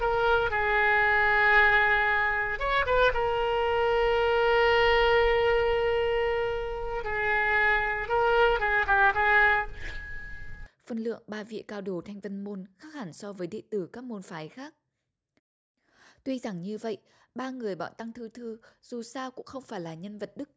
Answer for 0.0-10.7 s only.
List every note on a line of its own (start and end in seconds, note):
0.00 0.50 A#4
0.50 2.59 G#4
2.59 2.85 C#5
2.86 3.12 B4
3.13 7.04 A#4
7.04 8.08 G#4
8.08 8.59 A#4
8.59 8.85 G#4
8.86 9.13 G4
9.14 9.66 G#4